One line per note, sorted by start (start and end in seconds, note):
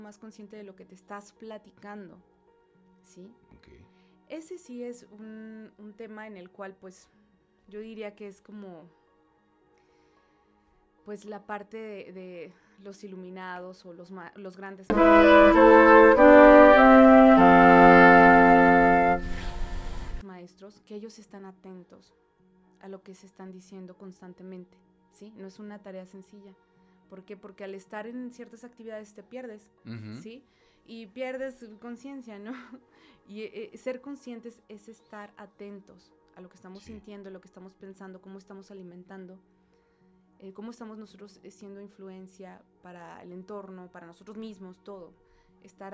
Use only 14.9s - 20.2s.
14.90 15.51 G#3
14.90 16.15 E4
14.90 15.53 B4
14.97 15.22 E5
15.22 15.53 D5
15.53 16.14 A3
15.53 16.15 A4
15.53 16.16 C5
16.14 16.74 B3
16.14 16.74 D4
16.14 17.36 G4
16.14 16.77 D5
16.74 17.35 C4
16.74 19.19 C4
16.74 17.38 E5
17.36 19.20 F3
17.36 19.20 A4
17.36 19.21 F5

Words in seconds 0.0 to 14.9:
más consciente de lo que te estás platicando, ¿sí? Ese sí es un, un tema en el cual, pues, yo diría que es como pues la parte de, los iluminados o los, los grandes